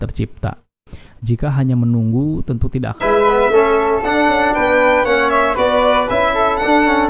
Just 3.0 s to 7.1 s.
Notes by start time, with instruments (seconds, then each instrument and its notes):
3.00 tuba G#3, trombone E4, flute B4, violin E5
3.28 trombone B3
3.49 tuba A3, trombone C#4, flute A4
4.03 tuba D4, trombone D4, violin F#5
4.27 tuba C#4
4.54 tuba B3, flute B4, violin G5
5.04 tuba A#3, trombone C#4, flute C#5, violin F#5
5.29 violin E5
5.54 tuba B3, trombone F#4, flute B4, violin D5
6.09 tuba C#4, trombone E4, violin E5
6.34 flute A4
6.57 trombone D4, violin F#5
6.64 tuba D4
6.85 trombone C#4